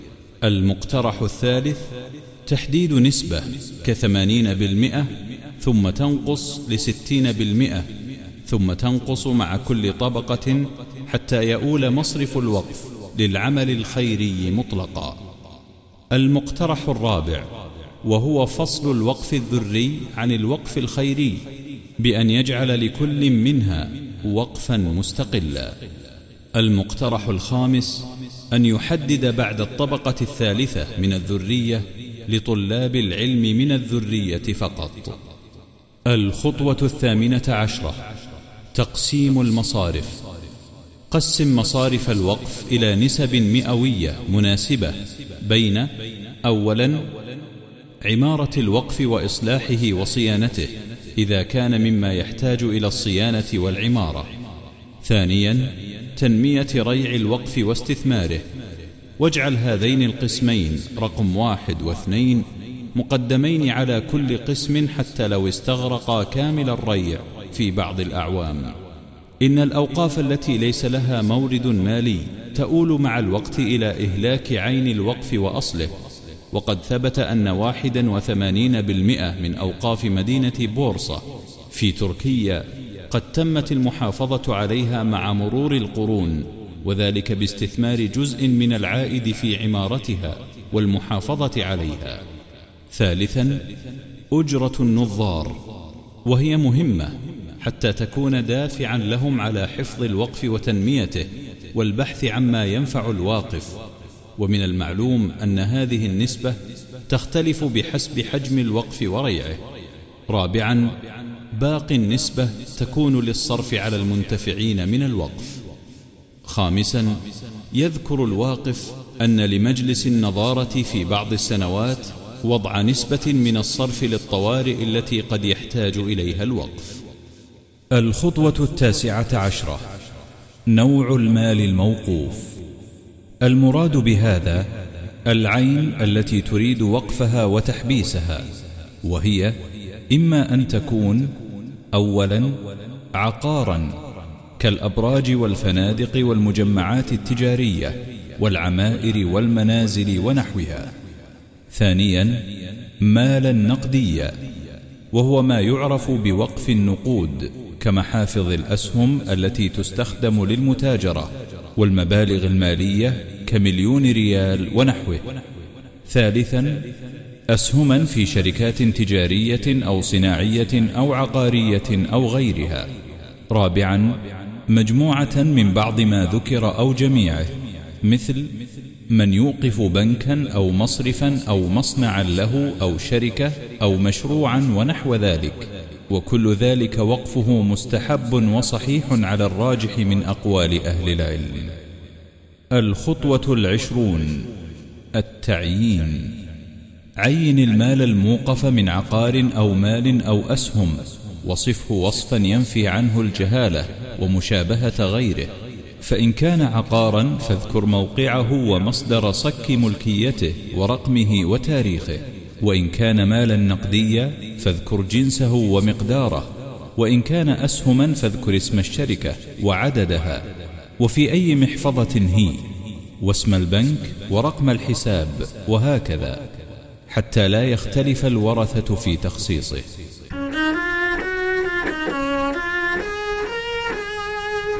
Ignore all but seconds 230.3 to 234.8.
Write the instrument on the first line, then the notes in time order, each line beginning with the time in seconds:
cello
230.32 C#4
230.53 D#4
230.74 F4
231.20 F#4
231.64 F4
231.89 D#4
232.10 C#4
232.54 F4
233.00 G#4
233.46 A#4
233.93 G#4